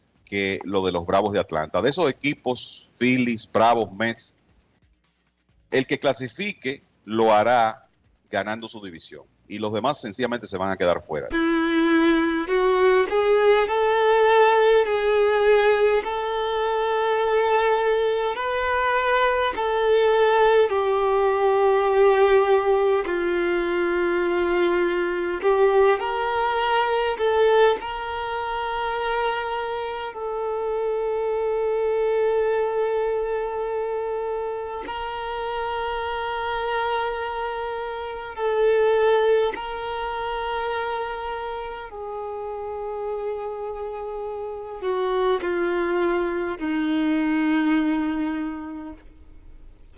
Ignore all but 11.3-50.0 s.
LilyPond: \new Staff \with { instrumentName = "violin" } { \time 4/4 \tempo 4 = 51 e'4 fis'8 gis'8 a'4 gis'4 | a'2 b'4 a'4 | g'2 f'2 | g'8 ais'4 a'8 ais'2 |
a'1 | ais'2. a'4 | ais'2 gis'2~ | gis'8 fis'8 f'4 dis'2 | }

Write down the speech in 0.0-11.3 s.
que lo de los Bravos de Atlanta. De esos equipos, Phillies, Bravos, Mets, el que clasifique lo hará ganando su división y los demás sencillamente se van a quedar fuera.